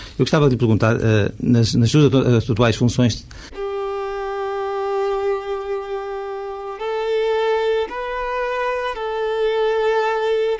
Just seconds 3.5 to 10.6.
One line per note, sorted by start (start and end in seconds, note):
3.54 6.79 G4
6.79 7.88 A4
7.89 8.95 B4
8.95 10.59 A4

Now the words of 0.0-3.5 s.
Eu gostava de lhe perguntar, eh, nas, nas suas atu- atuais funções,